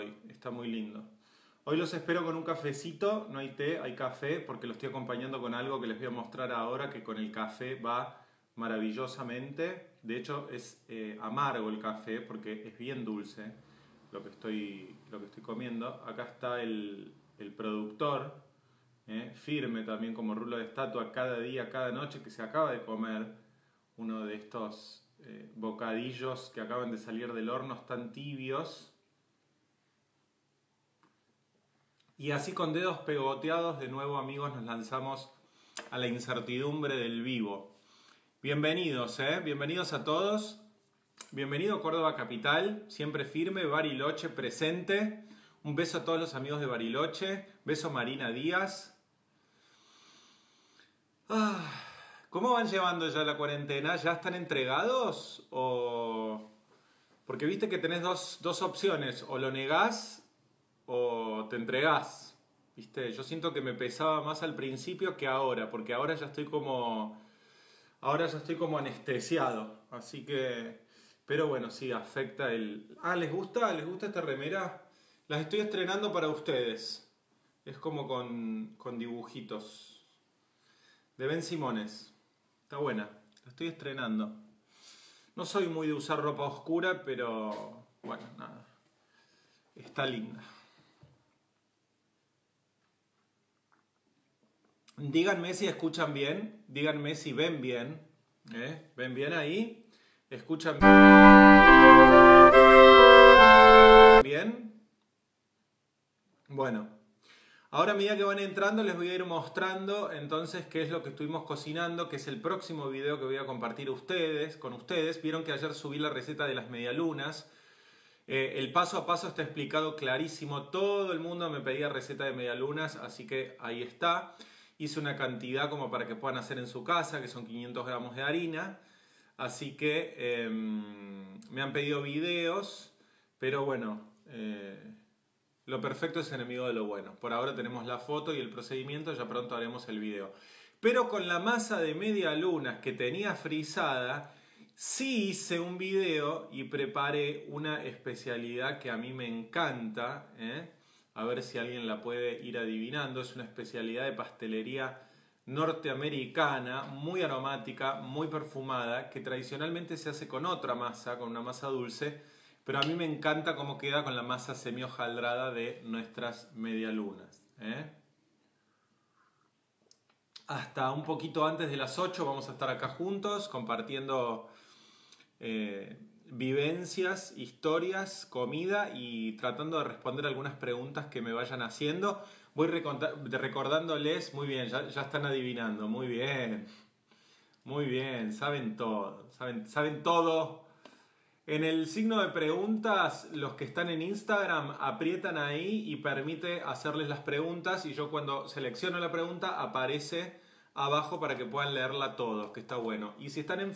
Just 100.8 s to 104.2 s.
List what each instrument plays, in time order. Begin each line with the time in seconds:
100.81 bassoon G3, clarinet D4, oboe G4, flute B4
101.63 bassoon C3, clarinet E4, flute C5
102.07 clarinet F4, flute D5
102.51 bassoon C4, clarinet G4, oboe C5, flute E5
102.96 bassoon B3
103.34 bassoon A3, clarinet A4, flute F#5